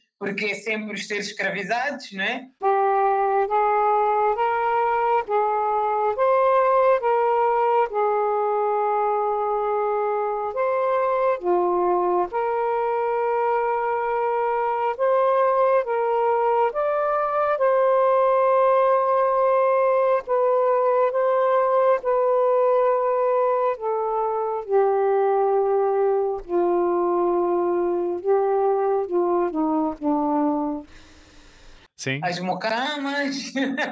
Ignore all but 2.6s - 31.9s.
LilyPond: \new Staff \with { instrumentName = "saxophone" } { \time 4/4 \tempo 4 = 68 g'4 gis'4 ais'4 gis'4 | c''4 ais'4 gis'2~ | gis'4 c''4 f'4 ais'4~ | ais'2 c''4 ais'4 |
d''4 c''2. | b'4 c''4 b'2 | a'4 g'2 f'4~ | f'4 g'4 f'8 dis'8 d'4 | }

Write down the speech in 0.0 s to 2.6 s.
porque é sempre os seres escravizados, não é?